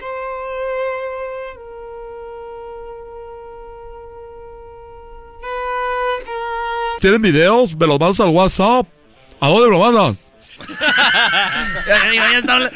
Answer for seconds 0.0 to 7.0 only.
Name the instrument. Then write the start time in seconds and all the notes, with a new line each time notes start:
violin
0.00 C5
1.55 A#4
5.42 B4
6.26 A#4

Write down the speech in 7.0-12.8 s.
¿Tienen videos? ¿Me los mandas al WhatsApp? ¿A dónde me lo mandas? Ya, digo, ya está,